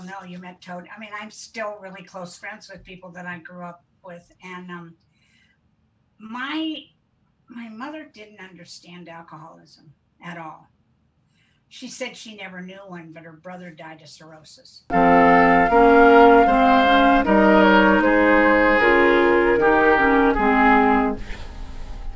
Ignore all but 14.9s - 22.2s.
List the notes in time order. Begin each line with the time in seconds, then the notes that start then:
14.90 F3 C4 A4 F5
15.69 A#3 C#4 A#4
16.46 G#3 C4 C5
16.85 C#4
17.23 G3 D#4 A#4 D#5
17.62 C#5
17.99 G#3 G#4 C5
18.79 C#3 F4 A#4
19.56 D#3 D#4 G4
19.97 C#4
20.34 G#3 C4 G#4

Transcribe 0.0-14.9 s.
know, you met Toad. I mean, I'm still really close friends with people that I grew up with, and um, my my mother didn't understand alcoholism at all. She said she never knew one, but her brother died of cirrhosis.